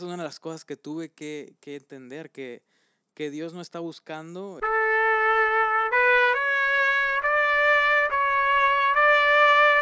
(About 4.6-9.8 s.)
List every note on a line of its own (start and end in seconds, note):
4.62 5.91 A4
5.91 6.34 B4
6.34 7.21 C#5
7.22 8.09 D5
8.10 8.94 C#5
8.94 9.81 D5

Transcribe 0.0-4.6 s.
es una de las cosas que tuve que, que entender, que, que Dios no está buscando